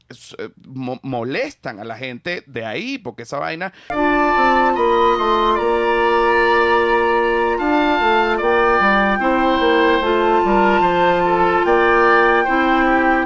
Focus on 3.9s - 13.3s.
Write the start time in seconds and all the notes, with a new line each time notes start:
3.90 D4 F4 D5 A5
4.36 C4
4.75 A#3 D#5 B5
5.18 A3 C6
5.54 A#3 D5 A#5
7.58 D4 F5 A5
7.99 A3
8.37 A#3 D5 G5
8.79 G3
9.18 C4 E4 C5
9.59 A#3
10.00 A3 F4 A5
10.44 G3 A#4
10.80 F3 C5
11.25 A4
11.65 A#3 D5 G5
12.44 C4 E4 C5
12.86 G4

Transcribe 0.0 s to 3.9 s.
eh, mo- molestan a la gente de ahí porque esa vaina